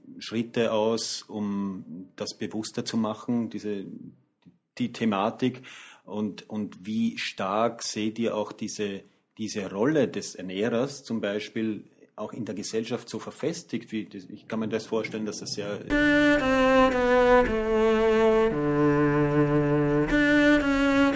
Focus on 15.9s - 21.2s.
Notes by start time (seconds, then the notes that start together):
15.90 D4
16.40 C4
16.92 B3
17.46 A3
18.51 D3
20.10 D4
20.61 C#4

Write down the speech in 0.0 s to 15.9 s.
Schritte aus, um das bewusster zu machen, diese, die Thematik? Und, und wie stark seht ihr auch diese, diese Rolle des Ernährers zum Beispiel auch in der Gesellschaft so verfestigt, wie ich kann mir das vorstellen, dass das sehr,